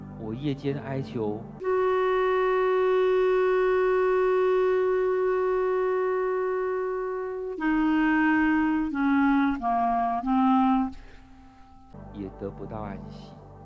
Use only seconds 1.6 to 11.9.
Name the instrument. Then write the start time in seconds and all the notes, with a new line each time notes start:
clarinet
1.60 F#4
7.58 D#4
8.90 C#4
9.59 A#3
10.22 C4